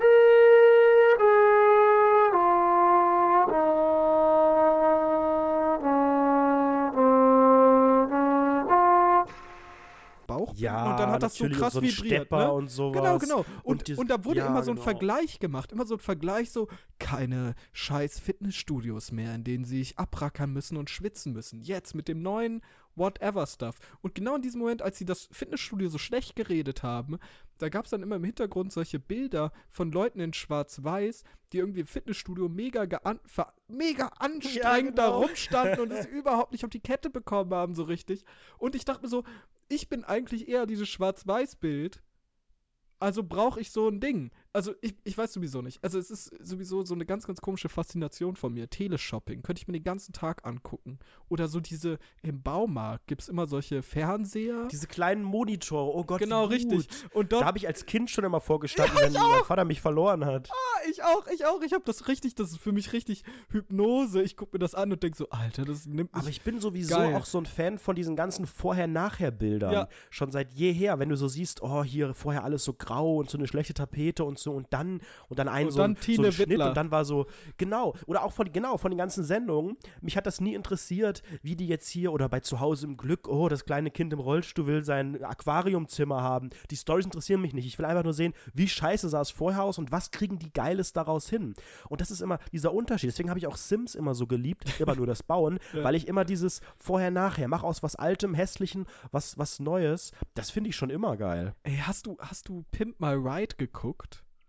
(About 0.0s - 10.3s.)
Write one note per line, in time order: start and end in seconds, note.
0.00 1.15 A#4
1.19 2.32 G#4
2.32 3.48 F4
3.49 5.80 D#4
5.80 6.92 C#4
6.92 8.08 C4
8.08 8.65 C#4
8.68 9.26 F4